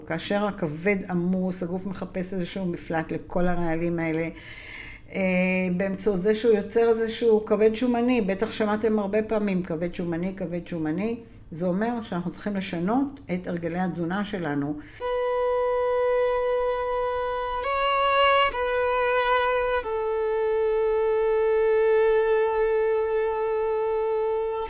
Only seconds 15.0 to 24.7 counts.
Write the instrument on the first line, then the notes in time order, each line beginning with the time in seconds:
violin
15.00 B4
17.63 C#5
18.52 B4
19.83 A4